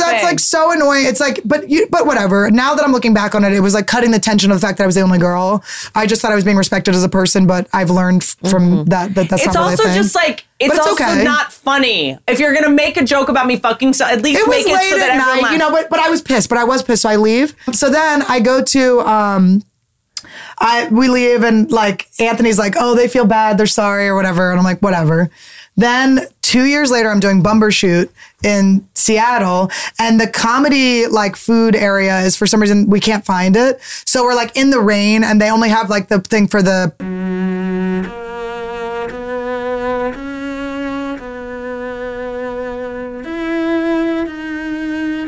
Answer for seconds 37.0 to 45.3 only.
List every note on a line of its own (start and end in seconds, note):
37.00 38.03 F#3
38.06 39.09 A#3
39.10 40.13 B3
40.14 41.18 C#4
41.18 43.24 B3
43.24 44.26 E4
44.26 45.28 D#4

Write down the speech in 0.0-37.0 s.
that's like so annoying. It's like, but you, but whatever. Now that I'm looking back on it, it was like cutting the tension of the fact that I was the only girl. I just thought I was being respected as a person, but I've learned from that that that's Mm-hmm. it's not really also just like it's, it's also okay. not funny. If you're gonna make a joke about me fucking, so at least it was it late so at night, you know, but but I was pissed. But I was pissed, so I leave. So then I go to um I we leave and like Anthony's like, oh, they feel bad, they're sorry or whatever. And I'm like, whatever. Then two years later, I'm doing Bumbershoot in Seattle, and the comedy like food area is for some reason we can't find it. So we're like in the rain, and they only have like the thing for the